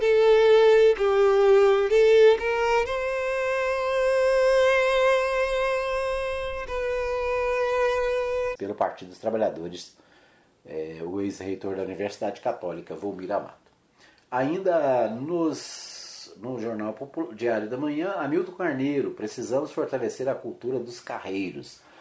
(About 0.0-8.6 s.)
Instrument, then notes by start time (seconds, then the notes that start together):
violin
0.00 A4
0.97 G4
1.90 A4
2.39 A#4
2.85 C5
6.68 B4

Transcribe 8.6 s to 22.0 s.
pelo Partido dos Trabalhadores, é, o ex-reitor da Universidade Católica, Volmir Amado. Ainda nos, no Jornal Popular, Diário da Manhã, Hamilton Carneiro, precisamos fortalecer a cultura dos carreiros.